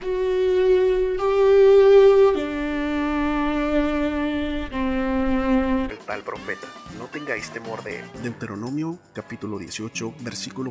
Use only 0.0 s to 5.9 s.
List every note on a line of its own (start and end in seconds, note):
0.02 1.18 F#4
1.18 2.35 G4
2.35 4.70 D4
4.71 5.88 C4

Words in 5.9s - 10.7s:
el tal profeta. No tengáis temor de él. Deuteronomio capítulo 18, versículo